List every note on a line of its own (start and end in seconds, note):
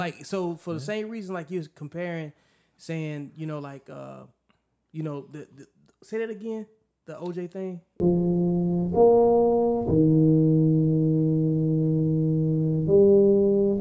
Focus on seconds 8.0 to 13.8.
8.00 8.92 F3
8.94 9.87 A#3
9.88 12.87 D#3
12.87 13.79 G3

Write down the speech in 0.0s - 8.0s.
like so for the same reason like you're comparing saying you know like uh you know the, the say that again the oj thing